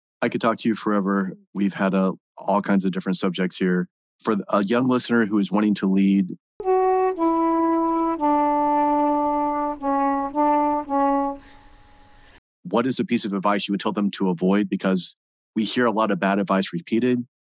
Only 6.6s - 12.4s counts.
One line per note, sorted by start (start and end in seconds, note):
6.60 7.13 F#4
7.13 8.16 E4
8.16 9.75 D4
9.77 10.30 C#4
10.31 10.84 D4
10.84 11.37 C#4